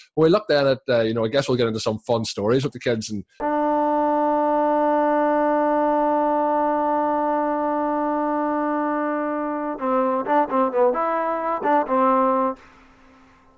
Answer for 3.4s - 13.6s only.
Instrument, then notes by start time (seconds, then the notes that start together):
trombone
3.40 D4
9.79 C4
10.25 D4
10.50 C4
10.72 B3
10.93 E4
11.63 D4
11.87 C4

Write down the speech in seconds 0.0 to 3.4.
When we look then at, uh, you know, I guess we'll get into some fun stories with the kids and,